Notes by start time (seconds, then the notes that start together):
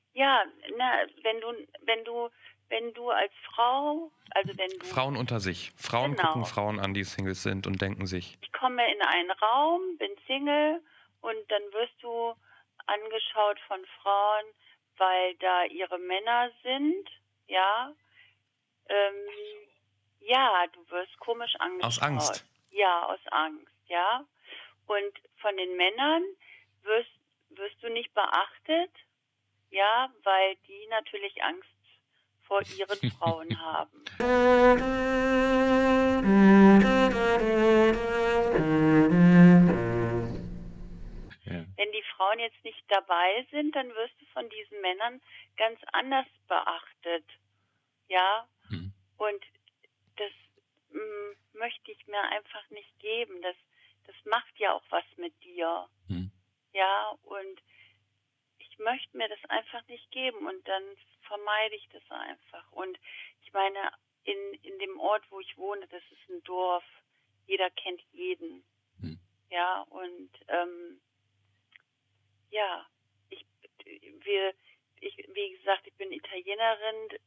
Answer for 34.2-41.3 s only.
34.20 B3
34.79 C4
36.23 G3
36.82 C4
37.11 A#3
37.39 A3
37.94 A#3
38.57 D#3
39.10 F3
39.73 A#2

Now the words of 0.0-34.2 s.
Ja, na, wenn du, wenn du, wenn du als Frau, also wenn du. Frauen unter sich. Frauen genau. gucken Frauen an, die Singles sind und denken sich. Ich komme in einen Raum, bin Single und dann wirst du angeschaut von Frauen, weil da ihre Männer sind, ja. Ähm, ja, du wirst komisch angeschaut. Aus Angst. Ja, aus Angst, ja. Und von den Männern wirst, wirst du nicht beachtet, ja, weil die natürlich Angst vor ihren Frauen haben.